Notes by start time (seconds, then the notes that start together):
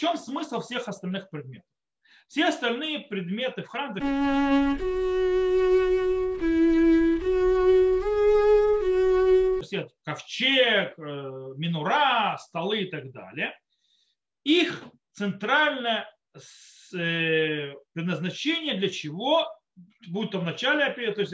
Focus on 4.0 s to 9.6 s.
4.00 C#4
4.79 F#4
6.40 E4
7.21 F#4
8.01 G#4
8.81 F#4